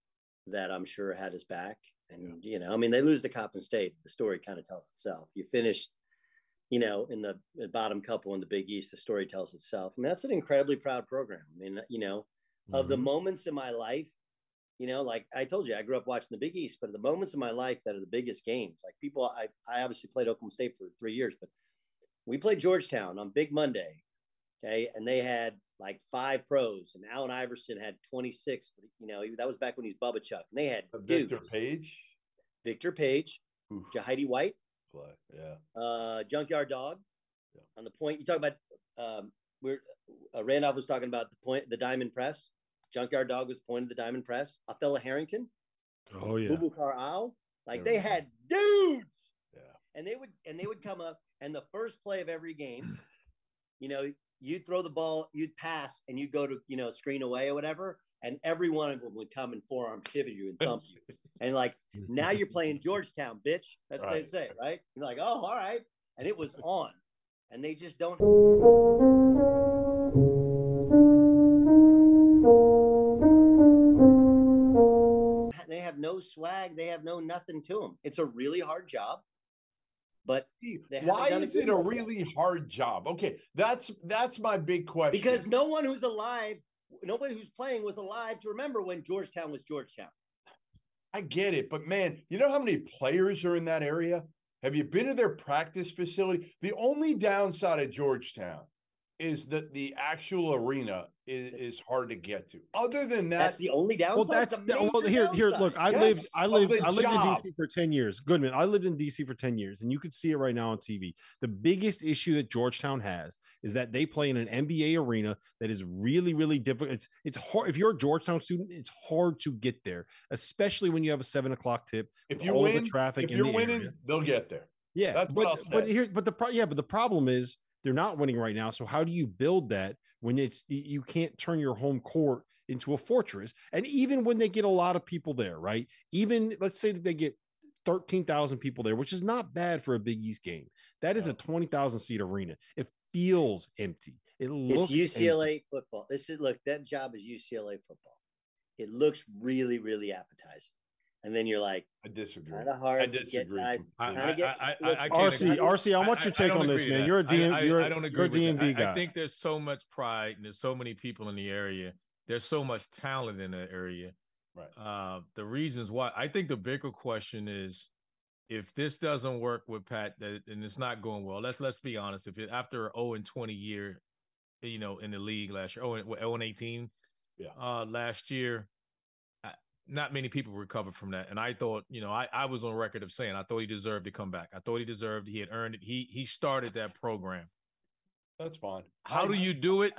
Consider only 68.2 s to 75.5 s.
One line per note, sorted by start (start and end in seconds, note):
68.20 68.58 G#3
68.61 68.98 A#3
68.98 69.35 C4
69.35 70.12 C#4
70.14 70.90 C#3
70.90 71.65 D4
71.65 72.42 D#4
72.43 73.20 A#3
73.21 73.57 D#4
73.57 73.96 D4
73.98 74.74 C4
74.74 75.51 A#3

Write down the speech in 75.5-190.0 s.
Ha- they have no swag. They have no nothing to them. It's a really hard job, but Why is it a really hard job? Okay, that's that's my big question. because no one who's alive, nobody who's playing was alive to remember when Georgetown was Georgetown. I get it, but man, you know how many players are in that area? Have you been to their practice facility? The only downside of Georgetown is that the actual arena is, is hard to get to. Other than that, That's the only downside. Well, that's It's a well. major Here, here. Look, I Yes, lived, I of lived, I lived job. in DC for ten years. Goodman, I lived in DC for ten years, and you could see it right now on TV. The biggest issue that Georgetown has is that they play in an NBA arena that is really, really difficult. It's it's hard if you're a Georgetown student. It's hard to get there, especially when you have a seven o'clock tip. if you all win, the traffic if in you're the winning, area. they'll get there. Yeah, That's but, what I'll say. But here, but the pro- yeah, but the problem is they're not winning right now. So how do you build that when it's you can't turn your home court into a fortress? And even when they get a lot of people there, right? Even let's say that they get thirteen thousand people there, which is not bad for a Big East game. That is a No. twenty thousand seat arena. It feels empty. It It's looks empty. UCLA football. This is look. That job is UCLA football. It looks really, really appetizing, and then you're like, I disagree. kind of hard I disagree. guys. I, Kinda I, get- I, I, I, listen, I can't RC, agree. RC, I want your take don't on this, agree man. with You're a that. DM, I, I, you're, I don't you're agree a with that. DMV I, guy. I think there's so much pride and there's so many people in the area. There's so much talent in the area. Right. Uh, the reasons why I think the bigger question is if this doesn't work with Pat that, and it's not going well. Let's let's be honest. If it after 0 and 20 year, you know, in the league last year, 0 and, 0 and 18, Yeah. uh, last year. Not many people recovered from that, and I thought, you know, I, I was on record of saying I thought he deserved to come back. I thought he deserved, he had earned it. He he started that program. That's fine. How I- do you do it?